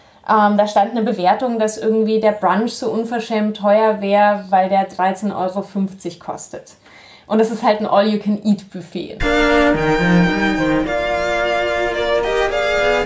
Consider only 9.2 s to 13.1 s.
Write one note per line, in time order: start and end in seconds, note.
9.20 9.74 A#3
9.20 9.75 D4
9.20 10.57 A#4
9.20 9.75 F5
9.74 9.99 D#3
9.74 10.85 D#4
9.74 10.86 G5
9.99 10.26 F3
10.32 10.58 G3
10.57 10.84 D#3
10.57 10.84 C5
10.84 12.77 A#3
10.84 12.23 F4
10.84 11.95 D5
10.84 11.93 F5
11.93 12.49 A#4
11.93 12.21 D5
12.23 12.49 G4
12.23 12.51 D#5
12.49 13.05 G#4
12.49 13.04 D5
12.49 13.05 F5
12.79 13.05 B3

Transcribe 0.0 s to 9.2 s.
Ähm, da stand eine Bewertung, dass irgendwie der Brunch so unverschämt teuer wäre, weil der 13,50 Euro kostet. Und es ist halt ein All-You-Can-Eat-Buffet.